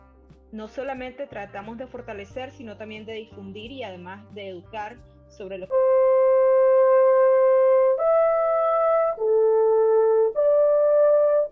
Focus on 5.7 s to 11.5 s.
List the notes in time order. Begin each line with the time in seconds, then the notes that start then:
5.70 C5
7.98 E5
9.17 A4
10.35 D5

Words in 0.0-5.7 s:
no solamente tratamos de fortalecer, sino también de difundir y además de educar sobre lo